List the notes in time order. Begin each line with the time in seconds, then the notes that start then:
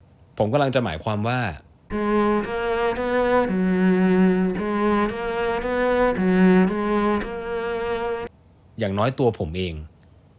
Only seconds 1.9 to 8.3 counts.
1.90 G#3
2.44 A#3
2.96 B3
3.48 F#3
4.57 G#3
5.09 A#3
5.61 B3
6.17 F#3
6.68 G#3
7.22 A#3